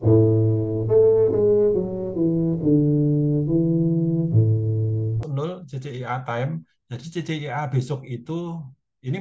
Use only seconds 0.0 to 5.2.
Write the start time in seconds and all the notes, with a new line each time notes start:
0.03 A2
0.88 A3
1.32 G#3
1.74 F#3
2.15 E3
2.62 D3
3.47 E3
4.32 A2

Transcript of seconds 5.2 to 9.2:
0 CCIA time. Jadi CCIA besok itu ini